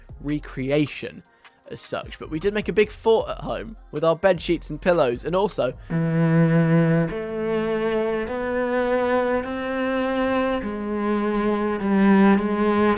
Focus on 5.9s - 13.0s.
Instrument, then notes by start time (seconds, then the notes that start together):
cello
5.90 E3
7.09 A3
8.27 B3
9.43 C4
10.62 G#3
11.79 G3
12.38 G#3